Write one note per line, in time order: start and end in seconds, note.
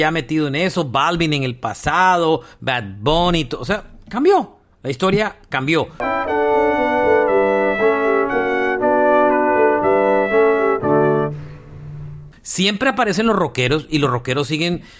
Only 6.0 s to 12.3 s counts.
6.00 6.27 C#4
6.00 6.27 E4
6.00 6.26 E5
6.00 6.25 G5
6.26 7.78 D4
6.26 6.53 D4
6.26 6.76 A4
6.26 7.26 F#5
6.54 6.76 C#4
6.76 7.02 B3
6.76 7.78 B4
7.04 7.29 A3
7.26 7.78 G3
7.26 8.27 E5
7.78 8.29 A3
7.78 8.78 C#4
7.78 8.03 A4
8.03 8.29 G4
8.28 8.80 A#3
8.28 9.81 F#4
8.28 8.79 F#5
8.78 9.55 B3
8.78 10.29 D4
8.78 9.30 D5
9.30 9.80 B4
9.55 9.80 A3
9.81 10.30 G3
9.81 10.30 B4
9.81 10.81 E5
10.29 10.80 A3
10.29 10.80 C#4
10.29 10.56 A4
10.57 10.80 G4
10.80 11.32 D3
10.80 11.31 A3
10.80 11.30 F#4
10.80 11.32 D5